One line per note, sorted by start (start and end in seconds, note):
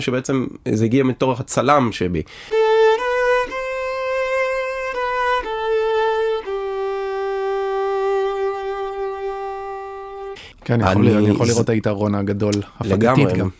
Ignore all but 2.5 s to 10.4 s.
2.50 2.97 A4
2.97 3.47 B4
3.50 4.94 C5
4.94 5.42 B4
5.43 6.42 A4
6.45 10.36 G4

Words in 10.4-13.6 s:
כן, אני יכול, אני- אני יכול לראות את היתרון הגדול, לגמרי הפקתית גם.